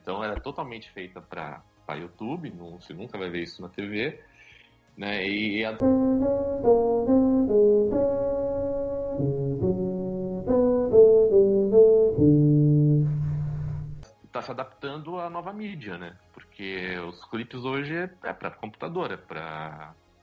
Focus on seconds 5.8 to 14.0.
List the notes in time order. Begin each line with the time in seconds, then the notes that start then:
5.80 C4
6.20 C#4
6.63 A#3
7.06 C4
7.48 G#3
7.91 C#4
9.18 C#3
9.61 F#3
10.47 B3
10.91 A3
11.30 G3
11.71 A3
12.17 D3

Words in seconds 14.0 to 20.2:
está se adaptando à nova mídia, né? Porque os clipes hoje é, para computador, é para